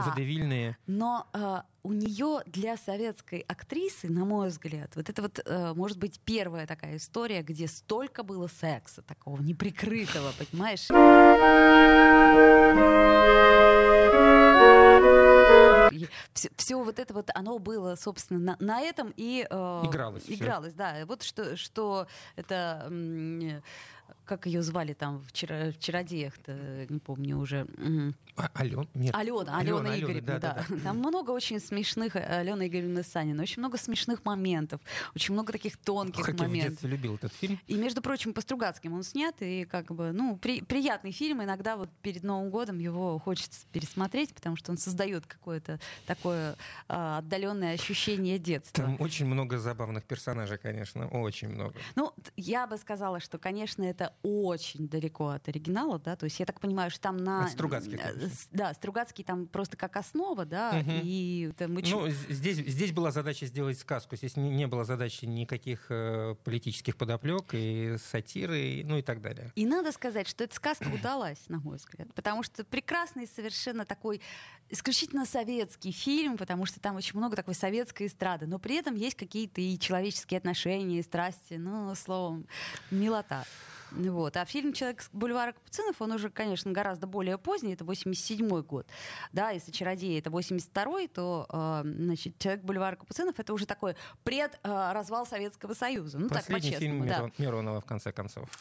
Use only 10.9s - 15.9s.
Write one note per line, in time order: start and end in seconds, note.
10.90 11.36 D4
10.90 11.35 F4
10.90 12.74 A#4
10.90 11.37 F5
11.36 12.27 D#4
11.36 13.20 D#4
11.36 12.76 G5
12.31 12.74 D#3
12.74 14.10 G#3
12.74 14.11 C5
12.74 14.09 D#5
13.21 14.54 G#4
14.09 14.57 C#4
14.09 15.01 C#5
14.09 14.53 E5
14.53 14.99 A#3
14.53 15.45 F#4
14.53 14.99 F#5
14.99 15.45 B3
14.99 15.89 B4
14.99 15.69 D#5
15.45 15.70 A#3
15.45 15.89 G#4
15.69 15.89 G#3
15.69 15.89 E5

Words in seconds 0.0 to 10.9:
водевильные. Но э, у нее для советской актрисы, на мой взгляд, вот это вот, э, может быть, первая такая история, где столько было секса такого неприкрытого, понимаешь?